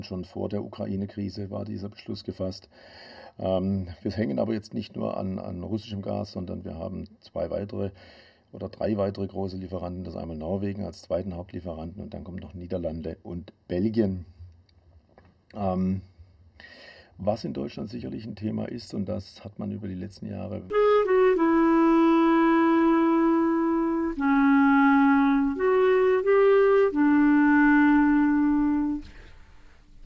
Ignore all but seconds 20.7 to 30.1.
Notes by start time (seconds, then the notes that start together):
20.70 G#4
21.05 F#4
21.35 E4
24.16 C#4
25.56 F#4
26.23 G4
26.92 D4